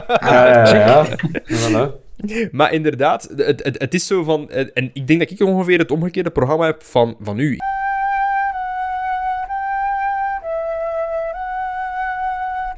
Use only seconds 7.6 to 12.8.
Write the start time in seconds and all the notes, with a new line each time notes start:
7.60 G5
8.52 F#5
9.47 G5
10.41 E5
11.33 F#5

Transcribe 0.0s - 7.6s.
Ja, ja, ja. Maar inderdaad, het, het, is zo van... En ik denk dat ik ongeveer het omgekeerde programma heb van, van u.